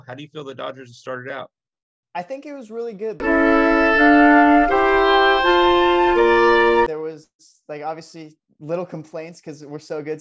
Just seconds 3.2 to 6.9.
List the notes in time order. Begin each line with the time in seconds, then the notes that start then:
3.20 C#4 E4 A4 E5
3.94 D4 F5
4.67 E4 G4 C5 G5
5.42 F4 A5
6.14 A#3 D5 A#5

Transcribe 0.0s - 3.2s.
How do you feel the Dodgers have started out? I think it was really good.